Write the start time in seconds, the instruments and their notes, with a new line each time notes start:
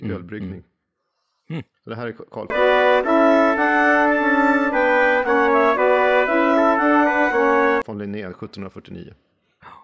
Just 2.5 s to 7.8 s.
2.50 bassoon B3, saxophone F#4, trumpet B4, clarinet D5
3.03 bassoon C#4, saxophone E4, trumpet A4, clarinet E5
3.54 saxophone D4, bassoon D4, clarinet F#5
4.09 clarinet A5
4.20 bassoon C#4
4.72 bassoon B3, trumpet B4, clarinet G5
5.23 bassoon A#3, saxophone C#4, trumpet C#5, clarinet F#5
5.52 clarinet E5
5.74 bassoon B3, saxophone F#4, trumpet B4, clarinet D5
6.26 bassoon C#4, saxophone E4, clarinet E5
6.56 trumpet A4
6.77 bassoon D4, saxophone D4, clarinet F#5
7.05 trumpet B4
7.31 bassoon A#3, saxophone C#4, trumpet C#5